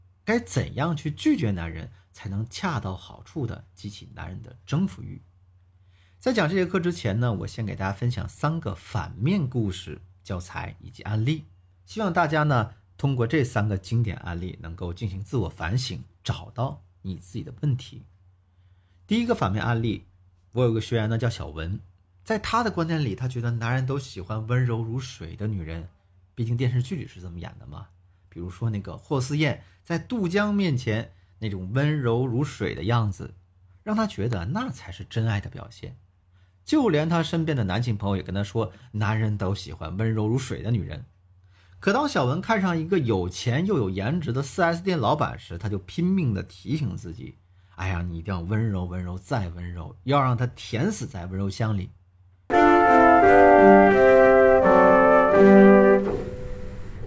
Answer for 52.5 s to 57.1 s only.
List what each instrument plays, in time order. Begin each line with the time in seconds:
52.50 double bass D4, horn F4, trumpet A4, flute F5
52.85 double bass C4, horn E4
53.21 double bass B3, horn D4, trumpet G4
53.58 double bass G3
53.91 horn C4, double bass C4, flute E5
54.60 double bass F#3, trumpet A4, flute D5
55.32 double bass G3, horn B3, trumpet G4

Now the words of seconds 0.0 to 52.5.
该怎样去拒绝男人，才能恰到好处的激起男人的征服欲。在讲这节课之前呢，我先给大家分享三个反面故事教材以及案例，希望大家呢通过这三个经典案例能够进行自我反省，找到。你自己的问题。第一个反面案例，我有个学员呢叫小文，在他的观点里，他觉得男人都喜欢温柔如水的女人，毕竟电视剧里是这么演的嘛。比如说那个霍思燕在杜江面前那种温柔如水的样子，让他觉得那才是真爱的表现。就连他身边的男性朋友也跟他说，男人都喜欢温柔如水的女人。可当小文看上一个有钱又有颜值的 4S 店老板时，他就拼命地提醒自己：“哎呀，你一定要温柔，温柔再温柔，要让他甜死在温柔乡里。”